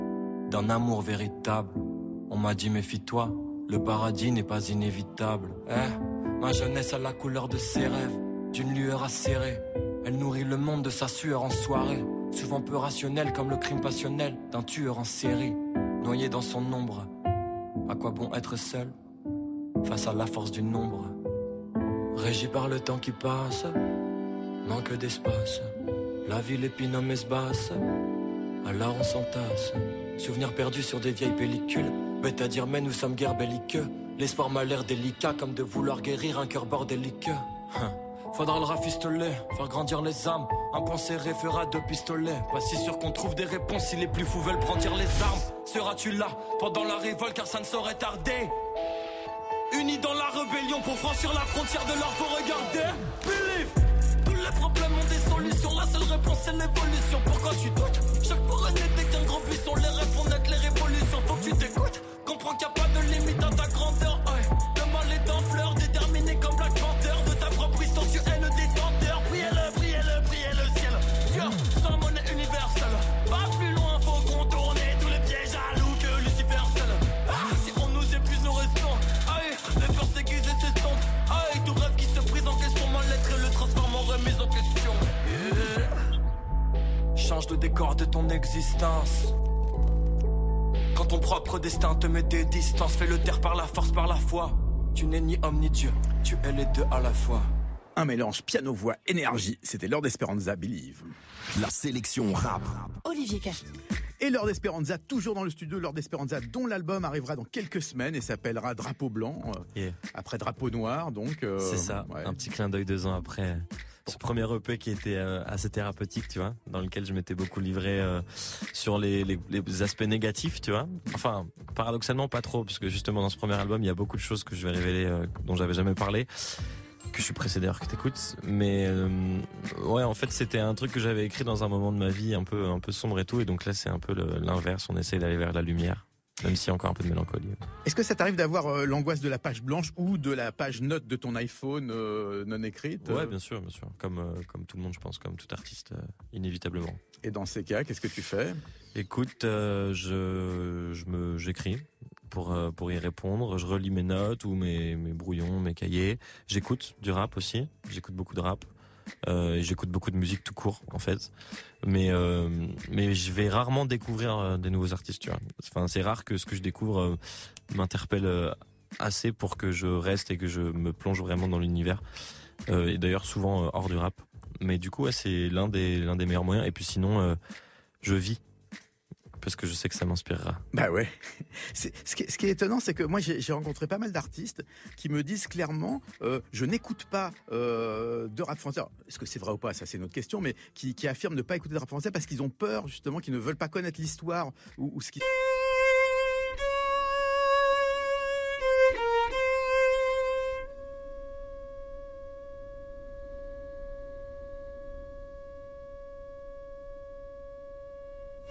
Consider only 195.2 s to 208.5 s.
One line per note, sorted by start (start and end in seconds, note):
195.20 196.54 C5
196.58 198.60 C#5
198.60 198.94 C5
198.96 199.30 A#4
199.31 200.66 C5
200.66 208.50 C#5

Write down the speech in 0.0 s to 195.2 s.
D'un amour véritable. On m'a dit méfie-toi, le paradis n'est pas inévitable. Eh, ma jeunesse a la couleur de ses rêves, d'une lueur acérée. Elle nourrit le monde de sa sueur en soirée. Souvent peu rationnel comme le crime passionnel d'un tueur en série, noyé dans son ombre. À quoi bon être seul face à la force du nombre? Régi par le temps qui passe, manque d'espace. La ville épinome basse, alors on s'entasse. Souvenirs perdus sur des vieilles pellicules. Bête à dire, mais nous sommes guère belliqueux. L'espoir m'a l'air délicat, comme de vouloir guérir un cœur bordélique. Hein. Faudra le rafistoler, faire grandir les âmes. Un pensée référa deux pistolets. Pas si sûr qu'on trouve des réponses si les plus fous veulent brandir les armes. Seras-tu là pendant la révolte car ça ne saurait tarder? Unis dans la rébellion pour franchir la frontière de leur faut regarder. Believe Tous les problèmes ont des solutions, la seule réponse c'est l'évolution. Pourquoi tu doutes? Chaque forêt n'était qu'un grand buisson. Les rêves font naître les révolutions. Faut que tu t'écoutes. Comprends qu'il n'y a pas de limite à ta grandeur. Ouais. Le mal est en fleurs, Change de ton existence. Quand ton propre destin te met des distances, fais le taire par la force, par la foi. Tu n'es ni homme ni Dieu, tu es les deux à la fois. Un mélange piano-voix, énergie. C'était Lord Esperanza, Believe. La sélection rap. Olivier Cachin. Et Lord Esperanza, toujours dans le studio, Lord Esperanza, dont l'album arrivera dans quelques semaines et s'appellera Drapeau Blanc, euh, Yeah. après Drapeau Noir, donc... euh, C'est ça, ouais. un petit clin d'œil deux ans après. Ce premier EP qui était euh, assez thérapeutique, tu vois, dans lequel je m'étais beaucoup livré euh, sur les, les, les aspects négatifs, tu vois. Enfin, paradoxalement pas trop, parce que justement dans ce premier album, il y a beaucoup de choses que je vais révéler euh, dont j'avais jamais parlé, que je suis pressé d'ailleurs que t'écoutes. Mais euh, ouais, en fait, c'était un truc que j'avais écrit dans un moment de ma vie un peu un peu sombre et tout, et donc là, c'est un peu l'inverse. On essaye d'aller vers la lumière, même a encore un peu de mélancolie. Est-ce que ça t'arrive d'avoir euh, l'angoisse de la page blanche ou de la page note de ton iPhone euh, non écrite Ouais, euh, bien sûr, bien sûr. Comme euh, comme tout le monde, je pense, comme tout artiste, inévitablement. Et dans ces cas, qu'est-ce que tu fais? Écoute, je, je me, j'écris pour pour y répondre. Je relis mes notes ou mes mes brouillons, mes cahiers. J'écoute du rap aussi. J'écoute beaucoup de rap. Euh, j'écoute beaucoup de musique tout court en fait. Mais euh, mais je vais rarement découvrir euh, des nouveaux artistes. Tu vois. Enfin, c'est rare que ce que je découvre euh, m'interpelle euh, assez pour que je reste et que je me plonge vraiment dans l'univers. Et d'ailleurs souvent hors du rap. Mais du coup, ouais, c'est l'un des l'un des meilleurs moyens. Et puis sinon, je vis parce que je sais que ça m'inspirera. Bah ouais. Ce, qui est, ce qui est étonnant, c'est que moi j'ai, rencontré pas mal d'artistes qui me disent clairement, euh, je n'écoute pas euh, de rap français. Est-ce que c'est vrai ou pas? Ça c'est une autre question, mais qui, qui affirment ne pas écouter de rap français parce qu'ils ont peur justement, qu'ils ne veulent pas connaître l'histoire ou, ou ce qui